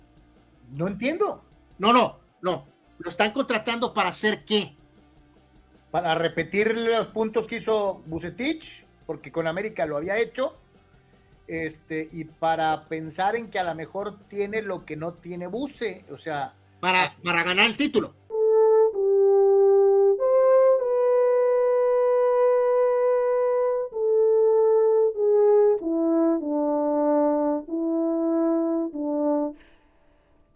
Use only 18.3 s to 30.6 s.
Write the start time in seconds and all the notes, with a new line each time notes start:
18.30 A4
18.93 G4
20.18 C5
20.79 B4
23.92 A4
25.14 G#4
25.81 E4
26.40 D4
27.67 E4
28.93 D4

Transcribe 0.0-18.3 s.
No entiendo. No, no, no. Lo están contratando para hacer qué? Para repetir los puntos que hizo Bucetich, porque con América lo había hecho. Este, y para pensar en que a lo mejor tiene lo que no tiene Buce, o sea. Para, para ganar el título.